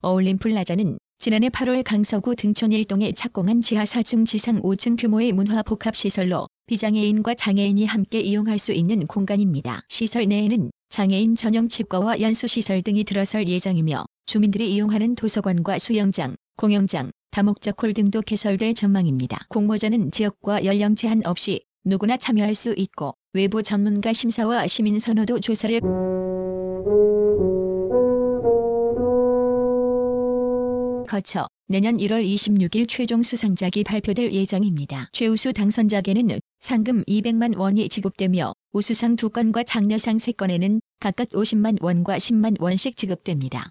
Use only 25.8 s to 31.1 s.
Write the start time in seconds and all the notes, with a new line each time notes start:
25.81 F#3
26.84 G#3
27.37 F#3
27.90 B3
28.43 A#3
28.96 B3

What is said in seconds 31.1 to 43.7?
거쳐 내년 1월 26일 최종 수상작이 발표될 예정입니다. 최우수 당선작에는 상금 200만 원이 지급되며 우수상 2건과 장려상 3건에는 각각 50만 원과 10만 원씩 지급됩니다.